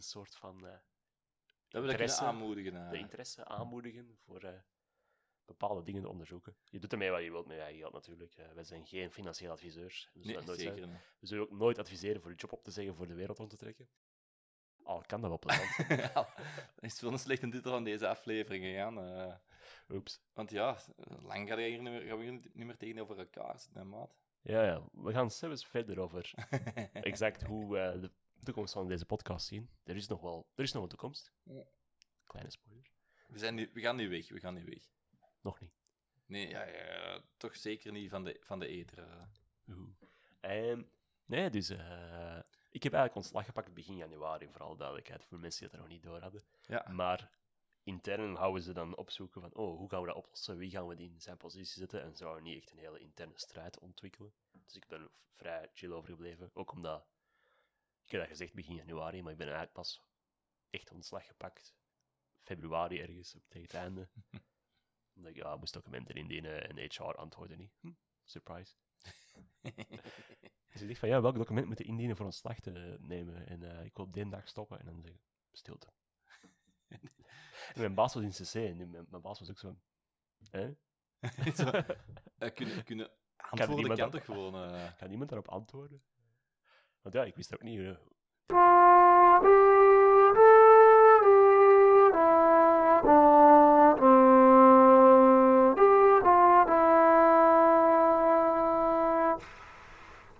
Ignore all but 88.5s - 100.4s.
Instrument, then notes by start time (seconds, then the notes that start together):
trombone
88.50 F4
89.43 G4
90.34 A4
91.22 G4
92.13 E4
93.05 D4
93.97 C4
95.76 G4
96.24 F4
96.67 E4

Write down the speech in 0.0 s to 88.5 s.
soort van eh, Dat we dat kunnen interesse, aanmoedigen. eh. de interesse aanmoedigen voor eh, bepaalde dingen te onderzoeken. Je doet ermee wat je wilt met je eigen geld natuurlijk. Eh, wij zijn geen financieel adviseurs. We nee, dat nooit zijn. zeker niet. we zullen ook nooit adviseren voor je job op te zeggen voor de wereld om te trekken. Al kan dat wel plezant. Ja, dat is wel een slechte titel van deze aflevering, eh. Oeps. want ja, lang gaan we hier niet meer, we niet meer tegenover elkaar zitten, maat. Ja, ja, we gaan zelfs verder over exact hoe eh, de toekomst van deze podcast zien. Er is nog wel er is nog een toekomst. Kleine spoiler. We, zijn nu, we gaan nu weg, we gaan nu weg. Nog niet. Nee, ja, ja, toch zeker niet van de, van de eter. eh. Oeh. Ehm, nee, dus eh, ik heb eigenlijk ontslag gepakt begin januari, vooral duidelijkheid voor mensen die het er nog niet door hadden. Ja, Maar intern houden ze dan opzoeken van, oh, hoe gaan we dat oplossen? Wie gaan we die in zijn positie zetten? En zouden we niet echt een hele interne strijd ontwikkelen. Dus ik ben vrij chill over gebleven. Ook omdat, ik heb dat gezegd begin januari, maar ik ben eigenlijk pas echt ontslag gepakt. Februari ergens, op tegen het einde. omdat ik, ja, ik moest documenten indienen en HR antwoordde niet. Hm, surprise. Dus ik dacht van, ja, welk document moet je indienen voor ontslag te nemen? En eh, ik wil op die dag stoppen. En dan zeggen stilte. en mijn baas was in CC en mijn, mijn baas was ook zo hè? Zo, eh, kunnen, kunnen antwoorden kan toch gewoon... eh, Kan niemand daarop antwoorden? Want ja, ik wist ook niet... het